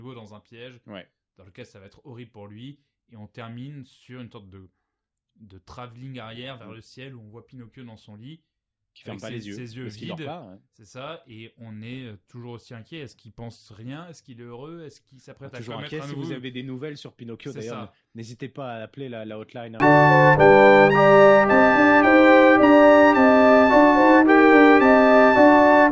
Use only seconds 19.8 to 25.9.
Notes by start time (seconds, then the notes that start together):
19.80 D3 F#4 D5 A5
20.09 C5
20.36 G3 D4 B4 G5
20.89 G4 D5 A#5
21.47 C4 D#5 A5
21.74 D4 D5
22.02 D#4 C5 G5
22.57 D4 D5 A#5
23.13 C4 D#5 A5
23.69 D4 F#4 D5
23.95 D#4 C5
24.25 G4 A#4 G5
24.52 D4
24.79 C4 D#5 A5
25.35 D4 F#4 D5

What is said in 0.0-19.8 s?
nouveau dans un piège. Ouais dans lequel ça va être horrible pour lui. Et on termine sur une sorte de, de travelling arrière vers le ciel où on voit Pinocchio dans son lit. Qui ferme pas les yeux. Ses yeux vides. C'est ça. Et on est euh, toujours aussi inquiet. Est-ce qu'il pense rien? Est-ce qu'il est heureux? Est-ce qu'il s'apprête à toujours inquiet. Si vous avez des nouvelles sur Pinocchio, d'ailleurs, n'hésitez pas à appeler la, hotline, hein,